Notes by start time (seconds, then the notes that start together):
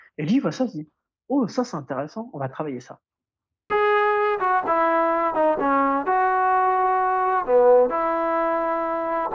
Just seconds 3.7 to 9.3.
3.70 G#4
4.39 F#4
4.67 E4
5.34 D#4
5.59 C#4
6.05 F#4
7.45 B3
7.89 E4